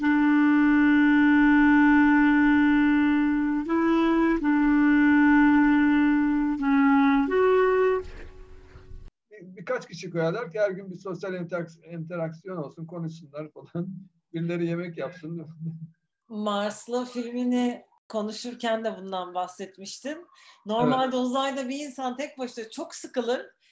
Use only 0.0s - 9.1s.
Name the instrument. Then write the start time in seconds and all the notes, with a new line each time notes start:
clarinet
0.00 D4
3.66 E4
4.40 D4
6.58 C#4
7.27 F#4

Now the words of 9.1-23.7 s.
bir, birkaç kişi koyarlar ki her gün bir sosyal interak- interaksiyon olsun, konuşsunlar falan. Birileri yemek yapsın. Marslı filmini konuşurken de bundan bahsetmiştim. Normalde uzayda bir insan tek başına çok sıkılır